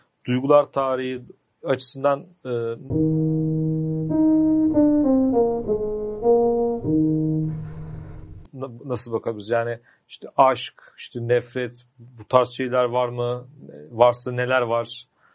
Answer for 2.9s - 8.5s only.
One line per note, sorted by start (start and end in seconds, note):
2.90 4.09 D#3
4.09 4.70 D#4
4.73 5.03 D4
5.03 5.32 C4
5.32 5.63 A#3
5.67 6.22 G#3
6.22 6.83 A#3
6.84 7.45 D#3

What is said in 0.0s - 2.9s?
Duygular tarihi açısından e,